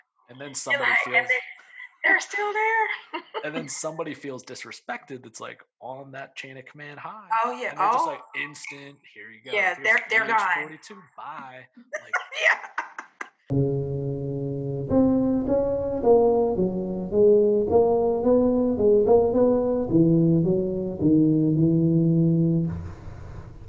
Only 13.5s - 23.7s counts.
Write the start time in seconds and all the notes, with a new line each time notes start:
13.50 C#3
14.89 C4
15.47 C#4
16.03 A#3
16.56 F#3
17.11 G#3
17.69 A#3
18.23 B3
18.77 G#3
19.06 A#3
19.33 B3
19.89 E3
20.43 F#3
21.01 D#3
21.55 E3